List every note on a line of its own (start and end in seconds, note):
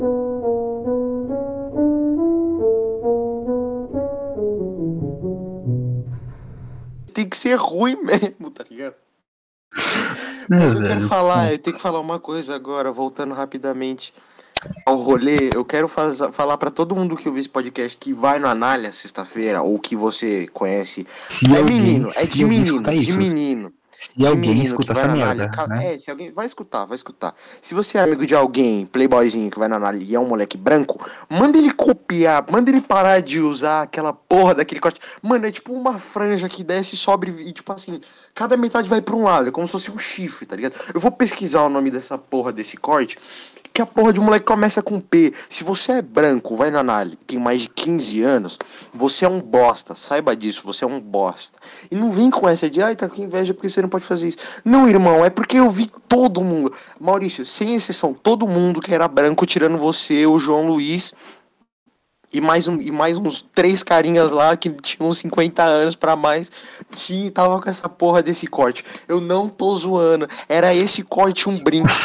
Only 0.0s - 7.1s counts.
0.00 0.42 B3
0.42 0.84 A#3
0.84 1.27 B3
1.28 1.72 C#4
1.75 2.16 D4
2.16 2.58 E4
2.58 3.02 A3
3.02 3.45 A#3
3.45 3.89 B3
3.92 4.35 C#4
4.35 4.57 G#3
4.57 4.77 F#3
4.77 4.98 E3
5.00 5.21 C#3
5.21 5.65 F#3
5.65 6.08 B2